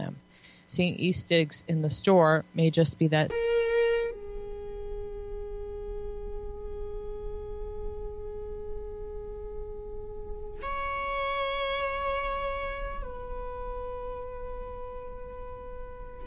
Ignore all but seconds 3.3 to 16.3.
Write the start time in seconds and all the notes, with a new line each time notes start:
3.30 A#4
4.10 G#4
10.62 C#5
13.03 B4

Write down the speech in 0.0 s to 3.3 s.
them. Seeing e-cigs in the store may just be that